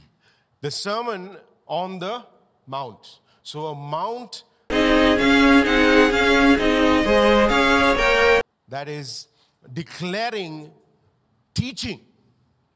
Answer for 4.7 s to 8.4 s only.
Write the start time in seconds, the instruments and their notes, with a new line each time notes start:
4.70 cello C4, viola D#4, violin G#4 D#5
5.16 viola C#4, cello C#4, violin F5
5.63 cello C4, viola D#4, violin F#5
6.09 viola C#4, cello C#4, violin F5
6.58 cello C4, viola D#4, violin D#5
7.04 cello G#3, viola G#4, violin C5
7.48 cello C#4, violin C#5 F5
7.95 cello A#3, viola A#4, violin G5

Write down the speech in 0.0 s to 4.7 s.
the Sermon on the Mount. So, a mount